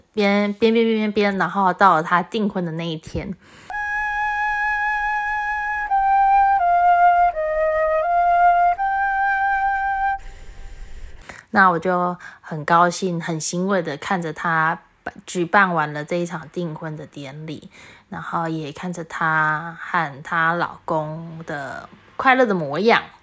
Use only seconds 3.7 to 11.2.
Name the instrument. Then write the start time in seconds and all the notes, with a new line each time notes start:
flute
3.70 G#5
5.88 G5
6.58 F5
7.32 D#5
8.02 F5
8.77 G5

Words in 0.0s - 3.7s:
编编编编编编，然后到了他订婚的那一天。